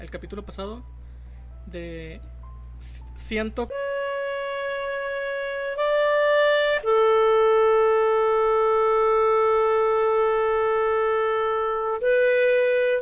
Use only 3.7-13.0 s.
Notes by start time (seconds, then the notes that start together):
3.70 C#5
5.76 D5
6.83 A4
12.00 B4